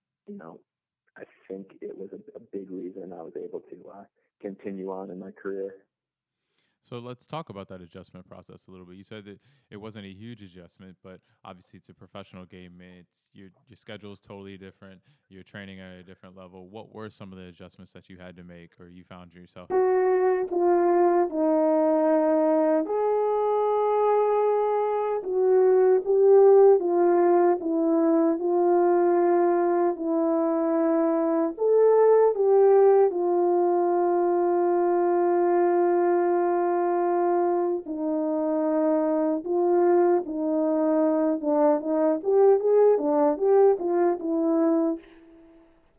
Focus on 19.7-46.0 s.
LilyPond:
\new Staff \with { instrumentName = "horn" } { \time 4/4 \tempo 4 = 76 fis'4 f'4 dis'2 | gis'2. fis'4 | g'4 f'4 e'4 f'4~ | f'4 e'2 a'4 |
g'4 f'2.~ | f'2. dis'4~ | dis'4 f'4 dis'4. d'8 | dis'8 g'8 gis'8 d'8 g'8 f'8 e'4 | }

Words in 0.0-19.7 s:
you know, I think it was a, a big reason I was able to uh, continue on in my career. So let's talk about that adjustment process a little bit. You said that it wasn't a huge adjustment, but obviously it's a professional game. It's your your schedule is totally different. You're training at a different level. What were some of the adjustments that you had to make, or you found yourself